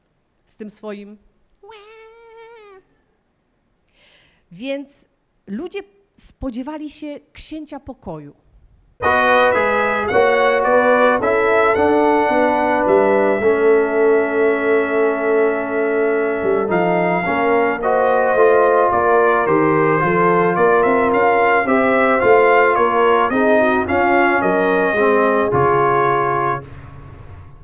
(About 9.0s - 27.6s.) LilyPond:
<<
  \new Staff \with { instrumentName = "trumpet" } { \time 4/4 \tempo 4 = 109 dis''4 e''4 fis''4 d''4 | e''4 fis''2 e''4~ | e''1~ | e''2 f''2 |
dis''2 d''4 c''4~ | c''4 d''8 e''8 f''4 e''4 | f''4 cis''4 dis''4 f''4 | dis''2 cis''2 | }
  \new Staff \with { instrumentName = "horn" } { \time 4/4 b'2 cis''4 b'4 | a'2 b'2 | a'1~ | a'2. ais'4 |
c''2 ais'2 | a'4 ais'2 c''4~ | c''4 ais'4 gis'8 fis'8 f'4 | ais'4 gis'2. | }
  \new Staff \with { instrumentName = "trombone" } { \time 4/4 fis'4 gis'4 fis'2 | e'4 d'2. | cis'1~ | cis'2 dis'4 cis'4 |
fis'4 f'2 g'4 | f'2. g'4 | f'2 dis'4 cis'4~ | cis'4 c'4 f'2 | }
  \new Staff \with { instrumentName = "tuba" } { \time 4/4 b4 gis4 ais4 b4 | cis'4 d'4 b4 g4 | a1~ | a4. g8 f4 ais4~ |
ais4 a4 ais4 dis4 | f4 ais8 c'8 cis'4 c'4 | a4 ais4 c'4 cis'4 | fis4 gis4 cis2 | }
>>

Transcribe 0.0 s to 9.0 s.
z tym swoim. Więc ludzie spodziewali się księcia pokoju,